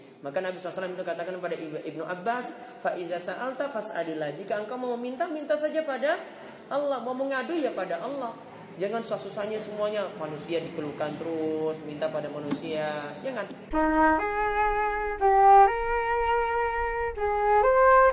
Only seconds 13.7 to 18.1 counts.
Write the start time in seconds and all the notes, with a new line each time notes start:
13.72 D#4
14.19 G#4
15.20 G4
15.66 A#4
17.16 G#4
17.62 C5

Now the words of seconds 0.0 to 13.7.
Maka Nabi SAW itu katakan pada Ibnu Abbas faiza sa'alta fas'adillah jika engkau mau meminta minta saja pada Allah. Mau mengadu ya pada Allah jangan susah-susahnya semuanya manusia dikeluhkan terus minta pada manusia jangan